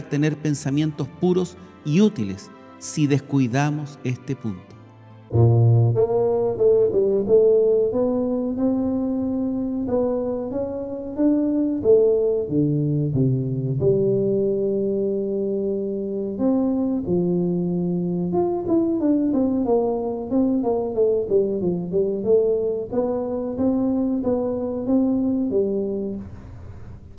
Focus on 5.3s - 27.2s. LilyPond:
\new Staff \with { instrumentName = "tuba" } { \time 4/4 \tempo 4 = 92 ais,4 ais4 a8 g8 a4 | b4 c'2 b4 | cis'4 d'4 a4 d4 | c4 g2.~ |
g4 c'4 f2 | f'8 e'8 d'8 c'8 ais4 c'8 ais8 | a8 g8 f8 g8 a4 b4 | c'4 b4 c'4 g4 | }